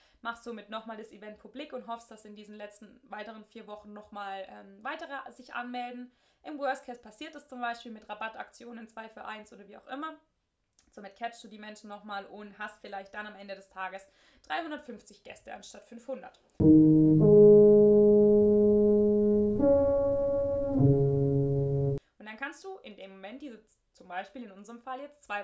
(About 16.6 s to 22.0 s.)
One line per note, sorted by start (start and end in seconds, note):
16.60 17.19 D#3
17.19 19.58 G#3
19.58 20.78 C#4
20.79 21.98 C#3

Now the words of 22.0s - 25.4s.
Und dann kannst du in dem Moment, diese zum Beispiel in unserem Fall jetzt zwei